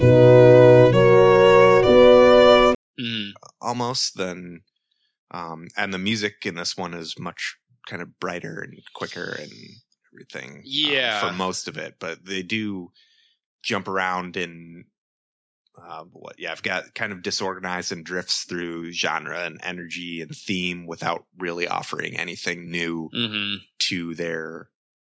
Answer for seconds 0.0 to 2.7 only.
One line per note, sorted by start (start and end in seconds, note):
0.00 0.92 B2
0.00 0.92 D#4
0.00 0.92 F#4
0.00 0.92 B4
0.92 1.84 F#3
0.92 2.75 F#4
0.92 1.83 A#4
0.92 1.82 C#5
1.82 2.75 B3
1.82 2.75 B4
1.82 2.74 D5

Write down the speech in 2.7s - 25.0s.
Mm, almost than, um, and the music in this one is much kind of brighter and quicker and everything. um, Yeah. for most of it, but they do jump around in, uh, what, yeah, I've got kind of disorganized and drifts through genre and energy and theme without really offering anything new hmm to their